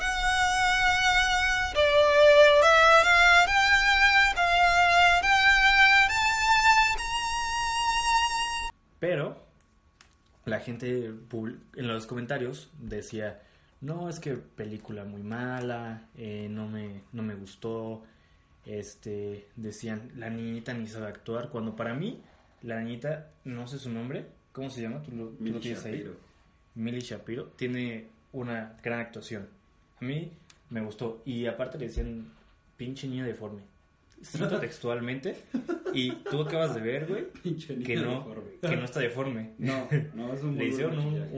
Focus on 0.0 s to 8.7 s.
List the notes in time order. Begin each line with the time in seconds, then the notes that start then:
0.00 F#5
1.75 D5
2.62 E5
3.03 F5
3.46 G5
4.36 F5
5.22 G5
6.08 A5
6.97 A#5